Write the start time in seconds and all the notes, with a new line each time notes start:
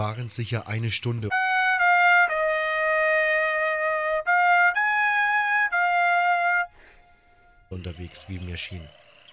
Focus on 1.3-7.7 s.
1.30 F#5
1.79 F5
2.28 D#5
4.26 F5
4.74 G#5
5.71 F5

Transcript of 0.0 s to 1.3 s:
waren sicher eine Stunde